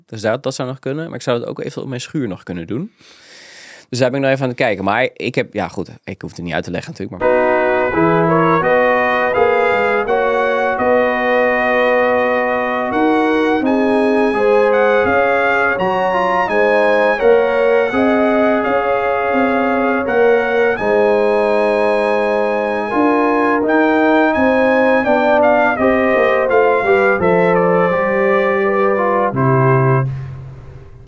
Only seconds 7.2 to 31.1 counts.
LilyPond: <<
  \new Staff \with { instrumentName = "trumpet" } { \time 4/4 \tempo 4 = 84 b'4. cis''8 dis''4 f''4 | fis''4 dis''2. | fis''4 gis''4. fis''8 f''4 | ais''4 gis''4 fis''2 |
f''2 fis''4 gis''4~ | gis''2. g''4 | gis''4 g''8 f''8 dis''4 f''4 | e''8 d''2~ d''8 c''4 | }
  \new Staff \with { instrumentName = "horn" } { \time 4/4 fis'4 gis'8 ais'8 b'2 | cis''4 b'2. | ais'4 gis'4 c''4 cis''4~ | cis''4 c''4 cis''4 dis''4 |
cis''2. c''4~ | c''2 ais'2 | c''4 d''4 c''4. b'8 | c''2 b'4 g'4 | }
  \new Staff \with { instrumentName = "trombone" } { \time 4/4 dis'4 e'4 fis'4 gis'4 | fis'1~ | fis'4 dis'4 gis'2 | fis'8 f'8 dis'4 ais'4 gis'4~ |
gis'2 ais'4 dis'4~ | dis'2 f'4 dis'4~ | dis'4 d'4 g'4 f'8 g'8 | a'4 g'4. f'8 e'4 | }
  \new Staff \with { instrumentName = "tuba" } { \time 4/4 b4 e4 b4 ais8 gis8 | ais4 b2. | dis'4 c'4 gis4 cis'4 | fis4 gis4 ais4 c'4 |
cis'4 c'4 ais4 gis4~ | gis2 d'4 dis'4 | c'4 b4 c'8 ais8 a8 g8 | f4 g2 c4 | }
>>